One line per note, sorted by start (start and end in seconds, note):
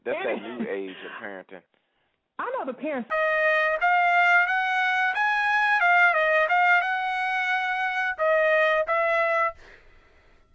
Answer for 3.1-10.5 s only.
3.10 3.77 D#5
3.80 4.46 F5
4.46 5.14 F#5
5.14 5.80 G#5
5.80 6.13 F5
6.13 6.47 D#5
6.49 6.81 F5
6.81 8.16 F#5
8.18 8.85 D#5
8.87 9.54 E5